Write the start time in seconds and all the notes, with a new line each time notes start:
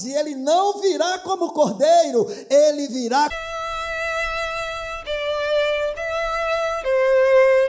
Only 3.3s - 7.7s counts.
3.30 E5
5.06 D5
5.96 E5
6.83 C5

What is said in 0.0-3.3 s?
e ele não virá como cordeiro, ele virá